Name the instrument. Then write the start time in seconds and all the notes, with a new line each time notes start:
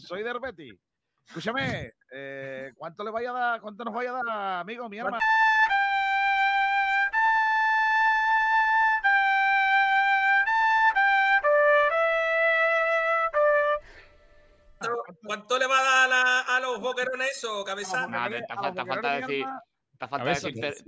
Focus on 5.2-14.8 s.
trumpet
5.20 A5
5.69 G5
7.12 A5
9.03 G5
10.46 A5
10.94 G5
11.43 D5
11.90 E5
13.33 D5